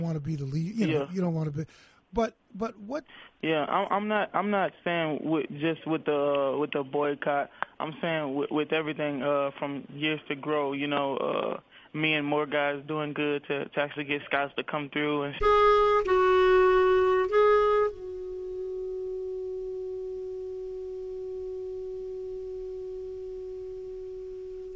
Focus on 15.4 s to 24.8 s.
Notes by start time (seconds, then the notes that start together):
15.41 G#4
16.05 F#4
17.29 G#4
17.90 F#4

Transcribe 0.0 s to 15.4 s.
want to be the lead. You know, Yeah. you don't want to be. But but what? Yeah, I'm, I'm not. I'm not saying with, just with the with the boycott. I'm saying with, with everything uh, from years to grow. You know, uh, me and more guys doing good to, to actually get scouts to come through and